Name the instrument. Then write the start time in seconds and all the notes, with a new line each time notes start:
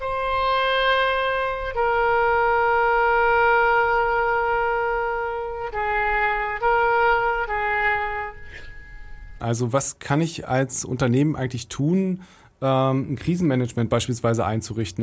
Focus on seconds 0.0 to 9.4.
oboe
0.00 C5
1.74 A#4
5.72 G#4
6.61 A#4
7.47 G#4